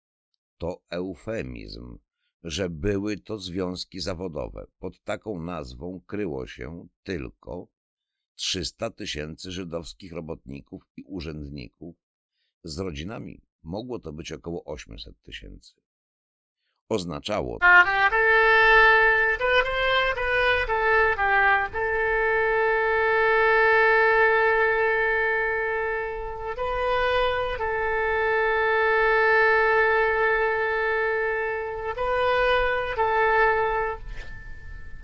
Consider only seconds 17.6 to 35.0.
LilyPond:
\new Staff \with { instrumentName = "oboe" } { \time 4/4 \tempo 4 = 117 f'8 g'8 a'2~ a'8 b'8 | c''4 b'4 a'4 g'4 | a'1~ | a'1~ |
a'4. b'2 a'8~ | a'1~ | a'1 | b'2 a'2 | }